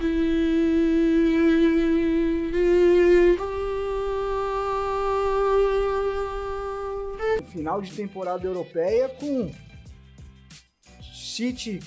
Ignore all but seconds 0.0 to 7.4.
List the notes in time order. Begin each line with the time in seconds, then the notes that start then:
0.00 E4
2.52 F4
3.38 G4
7.18 A4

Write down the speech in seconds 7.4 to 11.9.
um final de temporada europeia com City